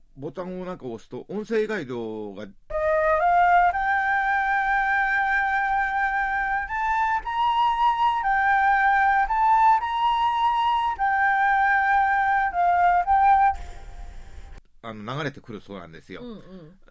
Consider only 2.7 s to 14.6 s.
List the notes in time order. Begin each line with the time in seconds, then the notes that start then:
2.70 D#5
3.20 F5
3.72 G5
6.68 A5
7.24 A#5
8.23 G5
9.28 A5
9.80 A#5
10.97 G5
12.52 F5
13.05 G5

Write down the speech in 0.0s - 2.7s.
ボタンをなんか押すと、音声ガイドが